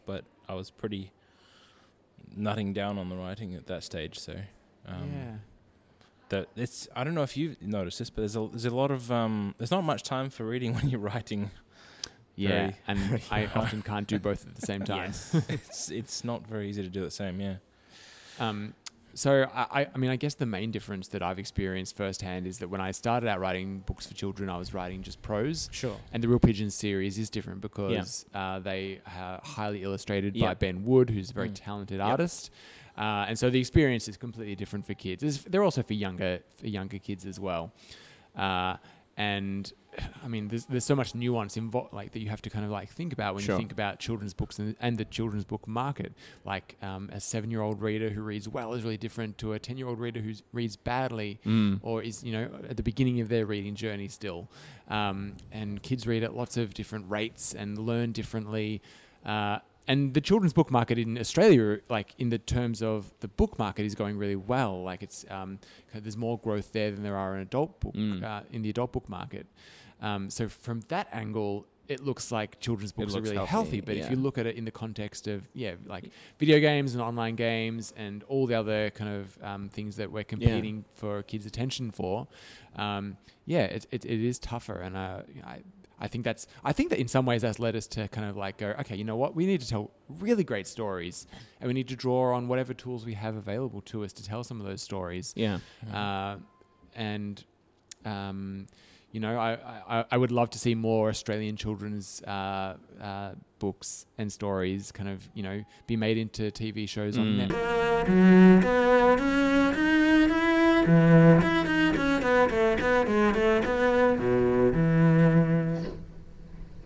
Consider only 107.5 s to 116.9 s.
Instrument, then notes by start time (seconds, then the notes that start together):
cello
107.50 A#3
108.06 F#3
108.62 B3
109.18 C#4
109.74 D#4
110.29 E4
110.86 E3
111.41 E4
111.66 D#4
111.96 C#4
112.21 B3
112.49 A3
112.80 B3
113.06 G#3
113.34 A3
113.65 B3
114.18 B2
114.72 E3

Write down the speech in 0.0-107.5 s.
But I was pretty nutting down on the writing at that stage. So um, yeah. that it's I don't know if you've noticed this, but there's a there's a lot of um, there's not much time for reading when you're writing. Yeah, Very- and I often can't do both at the same time. yes. it's it's not very easy to do the same. Yeah. Um, so I, I- mean, I guess the main difference that I've experienced firsthand is that when I started out writing books for children, I was writing just prose. Sure. And the Real Pigeons series is different because uh, they are highly illustrated Yeah. by Ben Wood, who's a very Mm. talented artist. Uh, and so the experience is completely different for kids. It's- they're also for younger for younger kids as well. Uh, and I mean, there's, there's so much nuance involved, like that you have to kind of like think about when Sure. you think about children's books and, and the children's book market. Like um, a seven-year-old reader who reads well is really different to a ten-year-old reader who reads badly Mm. or is you know at the beginning of their reading journey still. Um, and kids read at lots of different rates and learn differently. Uh, and the children's book market in Australia, like in the terms of the book market, is going really well. Like it's um, there's more growth there than there are in adult book Mm. uh, in the adult book market. Um, so from that angle, it looks like children's books are really healthy, healthy. But if you look at it in the context of yeah, like video games and online games and all the other kind of um, things that we're competing for kids' attention for, um, yeah, it, it, it is tougher. And uh, I, I think that's I think that in some ways that's led us to kind of like go, okay, you know what, we need to tell really great stories, and we need to draw on whatever tools we have available to us to tell some of those stories. Yeah. Uh, and um, you know, I, I, I would love to see more Australian children's uh, uh, books and stories kind of, you know, be made into TV shows on Mm.